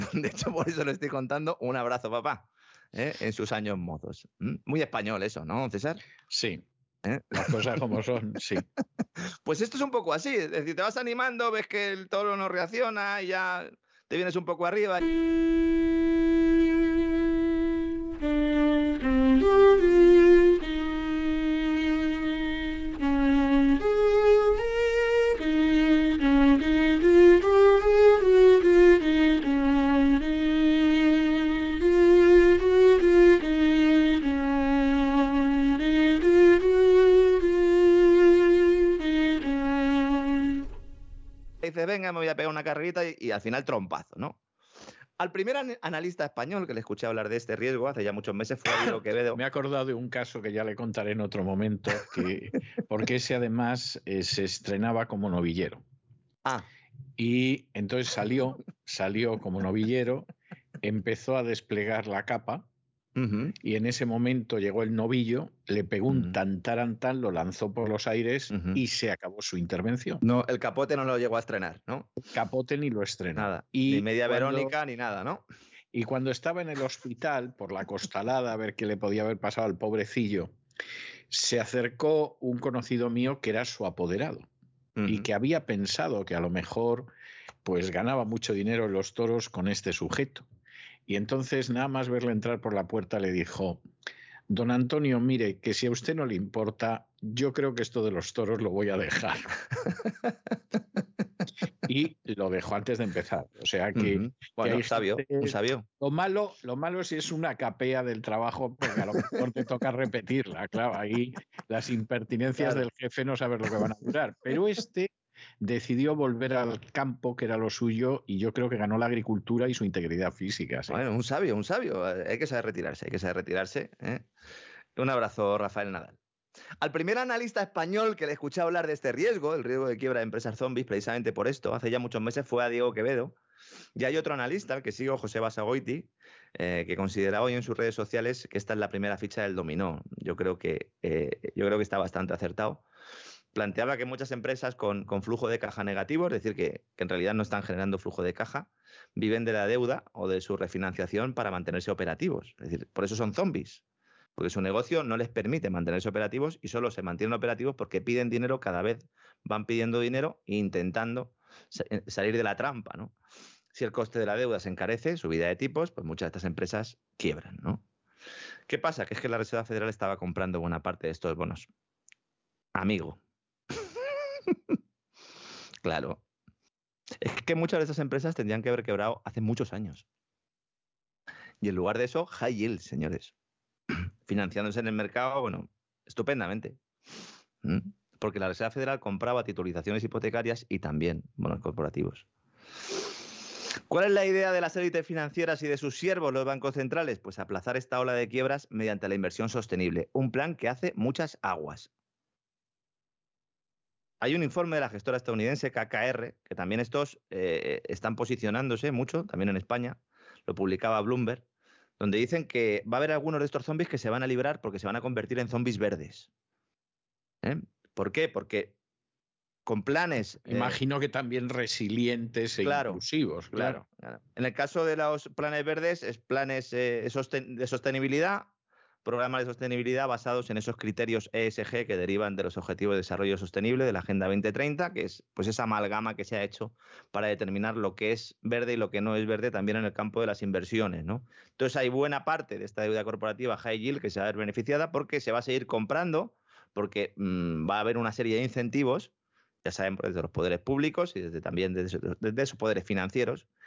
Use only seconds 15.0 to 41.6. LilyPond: \new Staff \with { instrumentName = "viola" } { \time 4/4 \tempo 4 = 75 e'1 | d'4 c'8 g'8 f'4 dis'4~ | dis'2 cis'4 gis'4 | ais'4 dis'4 cis'8 dis'8 f'8 g'8 |
gis'8 fis'8 f'8 dis'8 cis'4 dis'4~ | dis'4 f'4 fis'8 f'8 dis'4 | cis'2 dis'8 f'8 fis'4 | f'2 dis'8 cis'4. | }